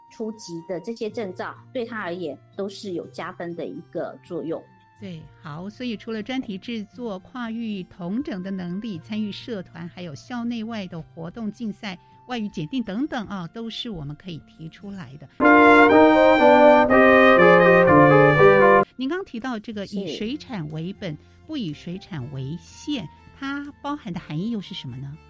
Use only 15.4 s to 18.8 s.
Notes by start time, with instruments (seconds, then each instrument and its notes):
15.40 tuba D4, trombone F4, horn A#4, trumpet F5
15.89 tuba D#4, trombone D#4, trumpet G5
16.13 horn C5
16.38 tuba B3, trombone D4, horn D5
16.88 tuba C4, trombone G4, horn C5, trumpet D#5
17.36 tuba F3, trombone G#4, trumpet D5
17.59 trombone G4, trumpet D#5
17.86 tuba D3, trombone F4, trumpet D5
18.09 trombone G#4
18.35 tuba G3, trombone G4, horn B4
18.60 trombone F4